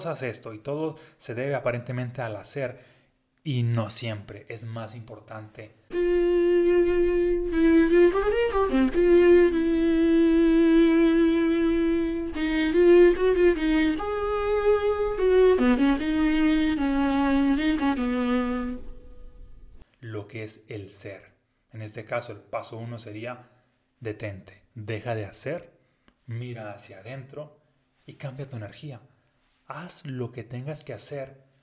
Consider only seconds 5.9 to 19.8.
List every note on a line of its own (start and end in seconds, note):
5.93 7.52 F4
7.52 7.90 E4
7.90 8.11 F4
8.13 8.22 G4
8.22 8.32 G#4
8.32 8.51 A#4
8.51 8.69 G4
8.69 8.89 C4
8.94 9.51 F4
9.51 12.33 E4
12.35 12.73 D#4
12.73 13.14 F4
13.16 13.35 F#4
13.35 13.55 F4
13.55 13.95 D#4
13.98 15.18 G#4
15.18 15.58 F#4
15.58 15.77 B3
15.77 15.97 C#4
15.99 16.77 D#4
16.77 17.57 C#4
17.57 17.77 D#4
17.79 17.97 C#4
17.97 18.77 B3